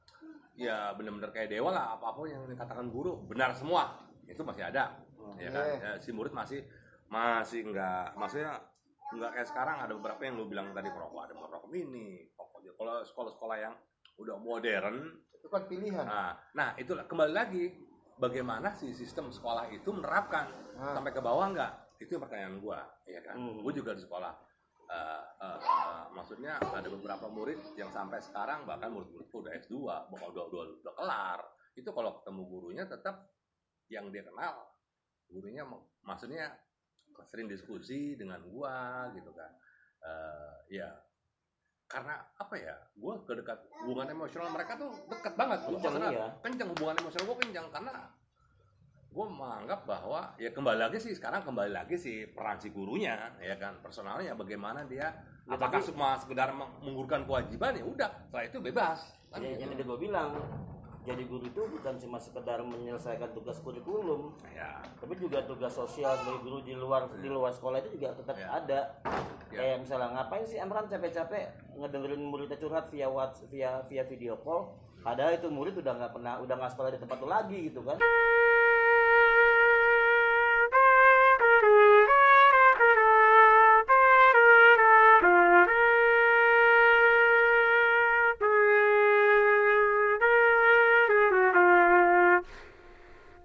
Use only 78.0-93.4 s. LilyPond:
\new Staff \with { instrumentName = "trumpet" } { \time 4/4 \tempo 4 = 133 ais'1~ | ais'2 c''4. ais'8 | gis'4 cis''4 c''8 ais'8 a'4~ | a'4 c''4 ais'4 a'4 |
f'4 ais'2.~ | ais'2. gis'4~ | gis'2. ais'4~ | ais'4 gis'8 fis'8 f'2 | }